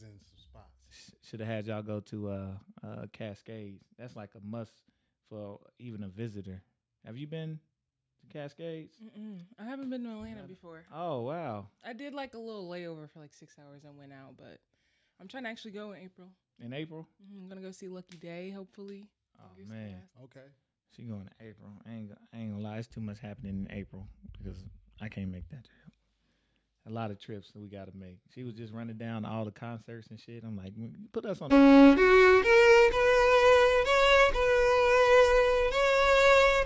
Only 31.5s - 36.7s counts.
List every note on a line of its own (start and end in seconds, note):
31.50 31.97 C#4
31.97 32.43 F#4
32.43 32.90 A#4
32.91 33.84 B4
33.84 34.31 C#5
34.33 35.71 B4
35.71 36.64 C#5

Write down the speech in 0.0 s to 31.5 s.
in some spots. should have had y'all go to uh, uh, Cascades. That's like a must for even a visitor. Have you been to Cascades? Mm-mm. I haven't been to Atlanta before. Oh wow! I did like a little layover for like six hours and went out, but I'm trying to actually go in April. In April? Mhm, I'm gonna go see Lucky Daye, hopefully. Oh man. Okay. She going to April. I ain't, I ain't gonna lie, it's too much happening in April because I can't make that trip. A lot of trips that we got to make. She was just running down all the concerts and shit. I'm like, "Mm, put us on